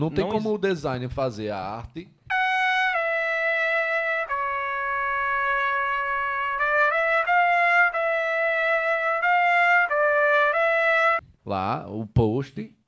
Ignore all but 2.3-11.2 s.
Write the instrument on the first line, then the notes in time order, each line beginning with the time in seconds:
trumpet
2.30 F#5
2.94 E5
4.28 C#5
6.59 D5
6.91 E5
7.26 F5
7.93 E5
9.21 F5
9.89 D5
10.52 E5